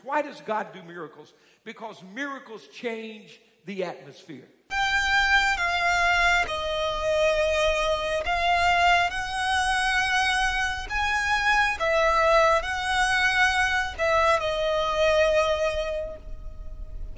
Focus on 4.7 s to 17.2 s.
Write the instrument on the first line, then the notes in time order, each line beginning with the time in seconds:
violin
4.70 G5
5.57 F5
6.47 D#5
8.25 F5
9.10 F#5
10.89 G#5
11.79 E5
12.62 F#5
13.98 E5
14.39 D#5